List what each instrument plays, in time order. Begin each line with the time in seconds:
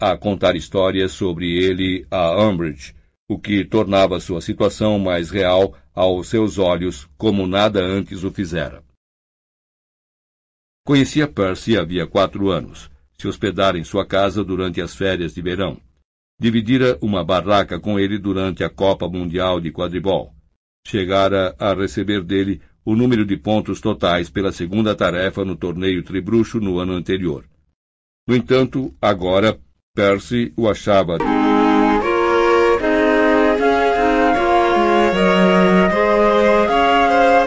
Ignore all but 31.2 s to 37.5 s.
31.20 cello G#3, clarinet C4, violin D#4, flute G#4
32.00 cello A#3, clarinet F4, violin A#4, flute C#5
32.78 cello C4, clarinet D#4, violin G#4, flute D#5
33.56 clarinet C#4, cello C#4, flute F5
33.95 cello C4, clarinet D#4
34.33 cello A#3, clarinet F4, violin C#5
34.75 cello G#3
35.12 cello F#3, clarinet A#4, flute D#5
35.90 cello G#3, clarinet G#4, violin C5
36.67 cello C#4, violin C#5, flute F5
37.08 violin C5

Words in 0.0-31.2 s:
a contar histórias sobre ele a Umbridge, o que tornava sua situação mais real aos seus olhos, como nada antes o fizera. Conhecia Percy havia quatro anos, se hospedara em sua casa durante as férias de verão. Dividira uma barraca com ele durante a Copa Mundial de Quadribol. Chegara a receber dele o número de pontos totais pela segunda tarefa no torneio Tribruxo no ano anterior. No entanto, agora, Percy o achava